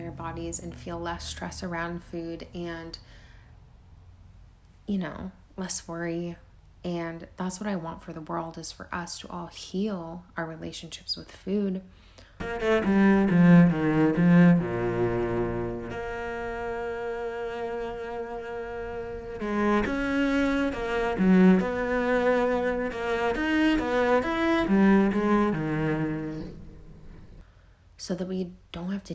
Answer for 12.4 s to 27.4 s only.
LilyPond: \new Staff \with { instrumentName = "cello" } { \time 4/4 \tempo 4 = 137 ais8 a8 g4 f4 dis4 | f4 ais,2. | ais1~ | ais1 |
gis4 cis'2 ais4 | fis4 b2. | ais4 dis'4 b4 e'4 | g4 gis4 dis2 | }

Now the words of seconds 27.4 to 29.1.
so that we don't have to